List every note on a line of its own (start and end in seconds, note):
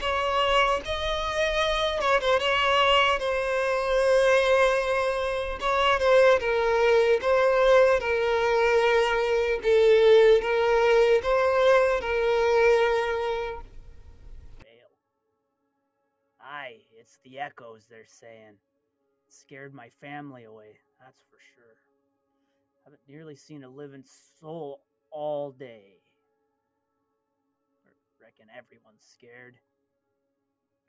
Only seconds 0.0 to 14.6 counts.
0.00 0.80 C#5
0.85 2.00 D#5
2.00 2.20 C#5
2.20 2.39 C5
2.39 3.19 C#5
3.19 5.59 C5
5.60 5.99 C#5
5.99 6.39 C5
6.39 7.19 A#4
7.21 8.00 C5
8.00 9.60 A#4
9.63 10.41 A4
10.41 11.21 A#4
11.23 12.00 C5
12.00 13.60 A#4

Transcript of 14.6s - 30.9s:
ale. Aye, it's the echoes, they're saying. It scared my family away, that's for sure. Haven't nearly seen a living soul all day. I reckon everyone's scared.